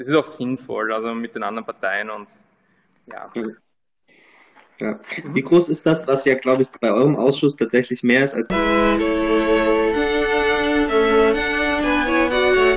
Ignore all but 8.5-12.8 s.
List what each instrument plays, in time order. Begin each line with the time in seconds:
8.50 cello G#3, viola E4, violin B4 E5
8.98 cello A3, violin A4 C#5
9.92 viola D4, cello D4, violin F#5
10.88 viola A3, cello C#4, violin E5
11.33 viola D4, cello D4, violin F#5
11.83 cello B3, violin B4 G#5
12.06 viola E4, violin C#5
12.30 viola F#4, violin D5 F#5
12.54 cello A3, violin C#5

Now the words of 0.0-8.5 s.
Es ist auch sinnvoll, also mit den anderen Parteien und ja. Ja. Wie groß ist das, was ja, glaube ich, bei eurem Ausschuss tatsächlich mehr ist als